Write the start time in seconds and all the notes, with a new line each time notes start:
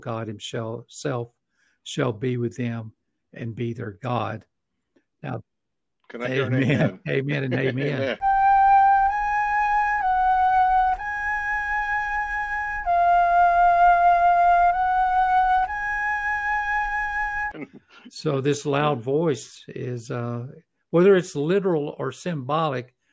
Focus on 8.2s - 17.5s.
8.20 G5
9.08 G#5
10.01 F#5
10.97 G#5
12.84 F5
14.72 F#5
15.67 G#5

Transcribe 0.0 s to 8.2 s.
God himself shall be with them and be their God. Now, Can I amen, amen? amen and amen.